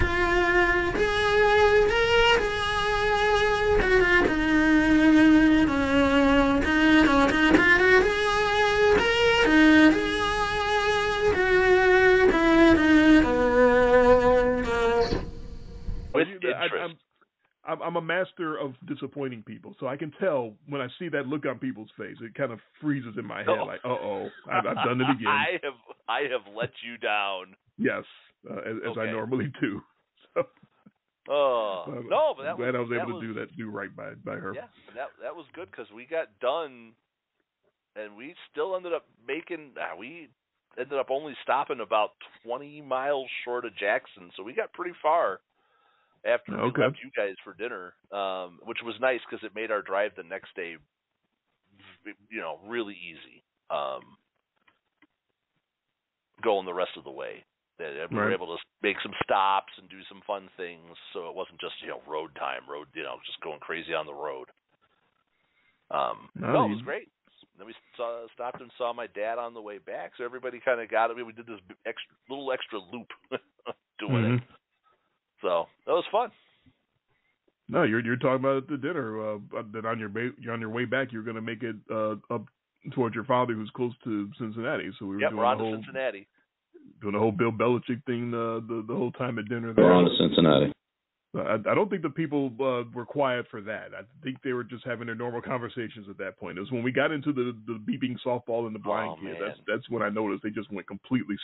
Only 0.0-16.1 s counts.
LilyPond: \new Staff \with { instrumentName = "cello" } { \time 4/4 \tempo 4 = 127 f'2 gis'2 | ais'4 gis'2. | fis'8 f'8 dis'2. | cis'2 dis'4 cis'8 dis'8 |
f'8 fis'8 gis'2 ais'4 | dis'4 gis'2. | fis'2 e'4 dis'4 | b2. ais4 | }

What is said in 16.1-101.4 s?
With You- interest. I'm, I'm I'm a master of disappointing people, so I can tell when I see that look on people's face. It kind of freezes in my head, Oh. like, uh oh, I've, I've done it again. I have I have let you down. yes, uh, as, as I normally do. So, Oh I'm no, but that I'm glad was, I was able to do that, do right by by her. Yeah, that that was good because we got done, and we still ended up making. Uh, we ended up only stopping about twenty miles short of Jackson, so we got pretty far after Okay. we left you guys for dinner, um, which was nice because it made our drive the next day, you know, really easy. Um, going the rest of the way. That we were Right. able to make some stops and do some fun things, so it wasn't just you know road time, road you know just going crazy on the road. Um, No, no, it was great. Then we saw, stopped and saw my dad on the way back, so everybody kind of got it. We did this extra, little extra loop doing it, Mhm. So that was fun. No, you're you're talking about at the dinner uh, that on your ba- you're on your way back, you're going to make it uh, up towards your father, who's close to Cincinnati. So we were Yep, doing we're on the to whole Cincinnati. doing the whole Bill Belichick thing uh, the the whole time at dinner. We're There. on to Cincinnati. I, I don't think the people uh, were quiet for that. I think they were just having their normal conversations at that point. It was when we got into the the beeping softball and the blind Oh, kid. That's that's when I noticed they just went completely